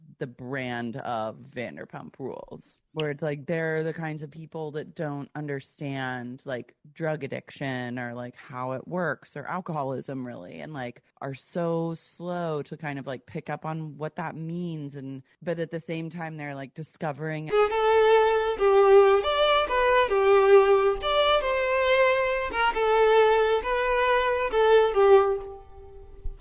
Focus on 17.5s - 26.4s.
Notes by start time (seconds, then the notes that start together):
17.50 G#4
17.70 A4
18.58 G4
19.23 D5
19.68 B4
20.09 G4
21.02 D5
21.41 C5
22.51 A#4
22.74 A4
23.63 B4
24.51 A4
24.93 G4